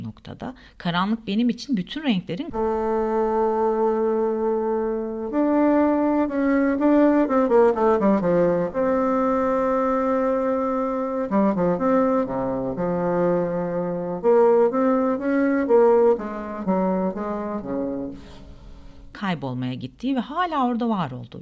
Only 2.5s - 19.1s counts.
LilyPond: \new Staff \with { instrumentName = "bassoon" } { \time 4/4 \tempo 4 = 123 a1~ | a4.~ a16 d'2 cis'16~ | cis'8. d'4 c'8 ais8 a8 g8 f16~ | f8. c'2.~ c'16~ |
c'2 g8 f8 c'4 | c4 f2. | ais4 c'4 cis'4 ais4 | gis4 fis4 gis4 cis4 | }